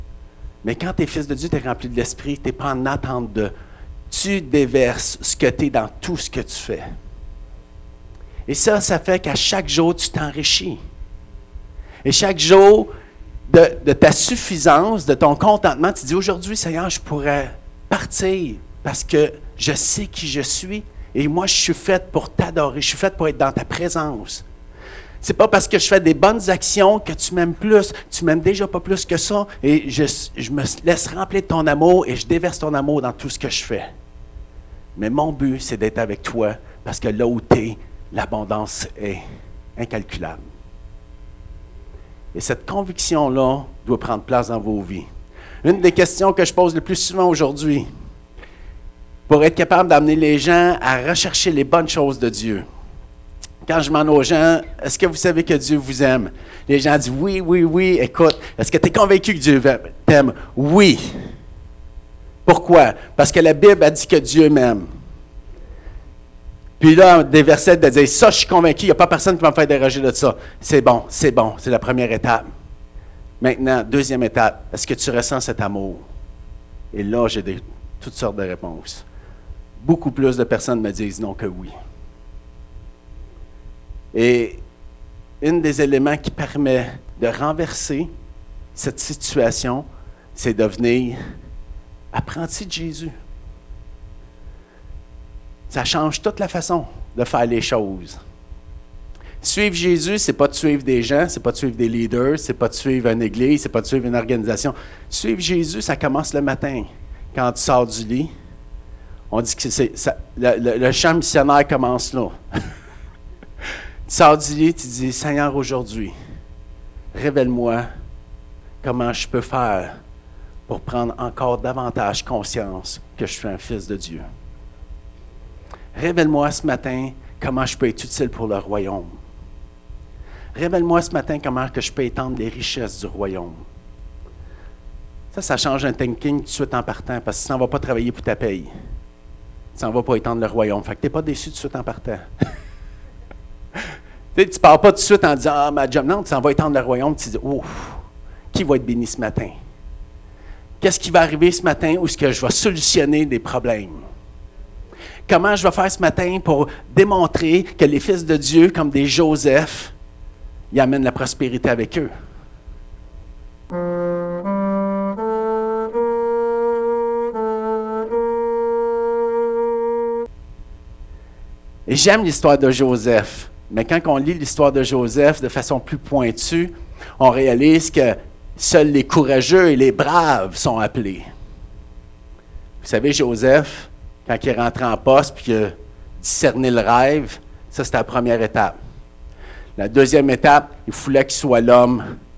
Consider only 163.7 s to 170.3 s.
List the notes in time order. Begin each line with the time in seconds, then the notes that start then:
163.70 F3
164.43 G3
165.15 A3
165.92 A#3
167.32 A3
168.09 A#3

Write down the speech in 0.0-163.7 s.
Mais quand tu es fils de Dieu, tu es rempli de l'esprit, tu n'es pas en attente de. Tu déverses ce que tu es dans tout ce que tu fais. Et ça, ça fait qu'à chaque jour, tu t'enrichis. Et chaque jour, de, de, ta suffisance, de ton contentement, tu dis aujourd'hui, Seigneur, je pourrais partir parce que je sais qui je suis et moi, je suis faite pour t'adorer, je suis faite pour être dans ta présence. C'est pas parce que je fais des bonnes actions que tu m'aimes plus. Tu m'aimes déjà pas plus que ça. Et je, me laisse remplir de ton amour et je déverse ton amour dans tout ce que je fais. Mais mon but, c'est d'être avec toi parce que là où tu l'abondance est incalculable. Et cette conviction-là doit prendre place dans vos vies. Une des questions que je pose le plus souvent aujourd'hui, pour être capable d'amener les gens à rechercher les bonnes choses de Dieu. Quand je demande aux gens, est-ce que vous savez que Dieu vous aime? Les gens disent oui, oui, oui. Écoute, est-ce que tu es convaincu que Dieu t'aime? Oui. Pourquoi? Parce que la Bible a dit que Dieu m'aime. Puis là, des versets de dire, ça, je suis convaincu, il n'y a pas personne qui va me faire déroger de ça. C'est bon, c'est bon, c'est la première étape. Maintenant, deuxième étape, est-ce que tu ressens cet amour? Et là, j'ai toutes sortes de réponses. Beaucoup plus de personnes me disent non que oui. Et un des éléments qui permet de renverser cette situation, c'est de devenir apprenti de Jésus. Ça change toute la façon de faire les choses. Suivre Jésus, c'est pas de suivre des gens, c'est pas de suivre des leaders, c'est pas de suivre une église, c'est pas de suivre une organisation. Suivre Jésus, ça commence le matin, quand tu sors du lit. On dit que le, champ missionnaire commence là. tu sors du tu dis Seigneur, aujourd'hui, révèle-moi comment je peux faire pour prendre encore davantage conscience que je suis un fils de Dieu. Révèle-moi ce matin comment je peux être utile pour le royaume. Révèle-moi ce matin comment je peux étendre les richesses du royaume. Ça, ça change un thinking tout de suite en partant, parce que ça ne va pas travailler pour ta paye. Ça ne va pas étendre le royaume. Fait que tu n'es pas déçu tout de suite en partant. tu ne pars pas tout de suite en disant Ah, ma job, non, tu s'en vas étendre le royaume, tu dis Ouf, qui va être béni ce matin? Qu'est-ce qui va arriver ce matin où est-ce que je vais solutionner des problèmes? Comment je vais faire ce matin pour démontrer que les fils de Dieu, comme des Joseph, ils amènent la prospérité avec eux?